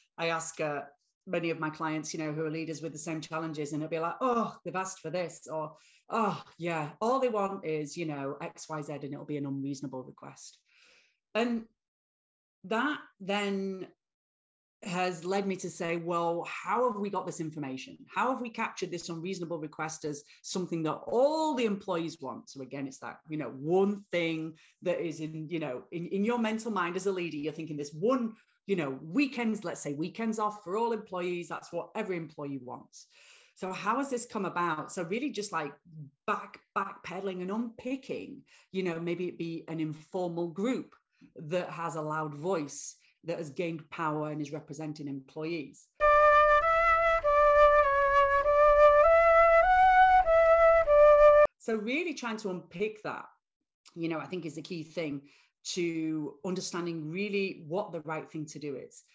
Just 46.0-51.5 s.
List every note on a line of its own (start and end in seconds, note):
46.00 46.61 D5
46.61 47.21 E5
47.23 47.82 D5
47.82 48.43 C#5
48.43 49.03 D5
49.03 49.61 E5
49.61 50.22 F#5
50.24 50.85 E5
50.85 51.45 D5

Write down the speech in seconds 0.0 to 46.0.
I ask uh, many of my clients, you know, who are leaders with the same challenges, and it'll be like, oh, they've asked for this, or oh, yeah, all they want is you know X, Y, Z, and it'll be an unreasonable request, and that then has led me to say, well, how have we got this information? How have we captured this unreasonable request as something that all the employees want? So again, it's that, you know, one thing that is in, you know, in, in your mental mind as a leader, you're thinking this one, you know, weekends, let's say weekends off for all employees. That's what every employee wants. So how has this come about? So really just like back backpedaling and unpicking, you know, maybe it be an informal group that has a loud voice that has gained power and is representing employees.